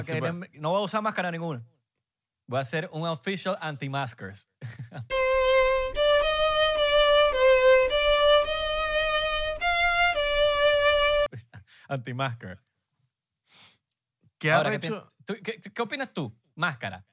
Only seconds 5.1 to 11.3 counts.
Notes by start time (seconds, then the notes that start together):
5.10 C5
5.95 D5
6.22 D#5
6.77 D5
7.32 C5
7.90 D5
8.44 D#5
9.60 F5
10.14 D5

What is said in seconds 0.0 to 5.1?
Ahí sí que fue. no voy a usar máscara ninguna. Voy a hacer un official anti-maskers.